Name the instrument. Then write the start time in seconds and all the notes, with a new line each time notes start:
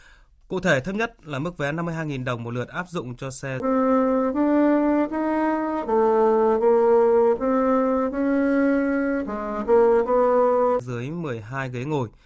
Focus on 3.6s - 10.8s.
bassoon
3.60 C4
4.32 D4
5.10 D#4
5.86 A3
6.59 A#3
7.39 C4
8.11 C#4
9.26 G#3
9.66 A#3
10.05 B3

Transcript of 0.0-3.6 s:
Cụ thể thấp nhất là mức vé 52.000 đồng một lượt áp dụng cho xe